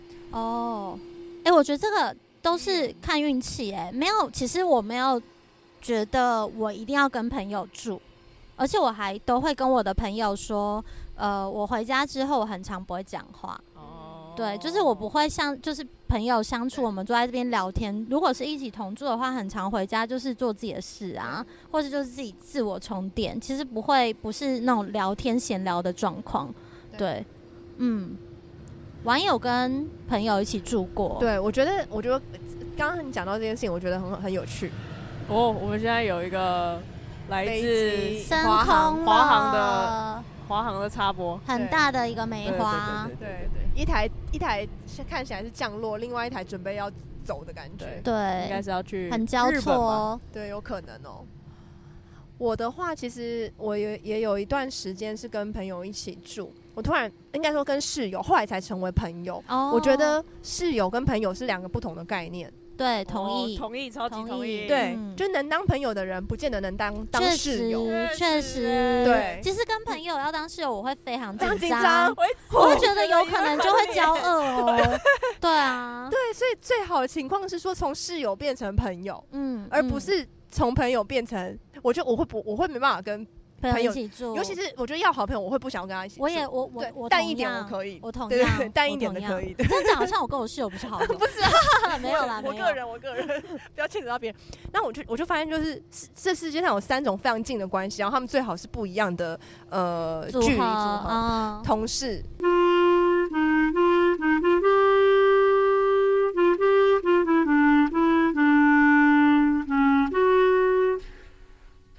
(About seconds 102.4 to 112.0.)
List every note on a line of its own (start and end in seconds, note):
102.40 103.28 F4
103.30 103.72 D#4
103.72 104.16 F4
104.18 104.40 D#4
104.40 104.61 F4
104.61 106.34 G4
106.34 106.56 F4
106.57 107.01 G4
107.02 107.24 F4
107.24 107.45 E4
107.45 107.88 D4
107.91 108.33 E4
108.33 109.64 D4
109.65 110.09 C#4
110.11 110.98 F#4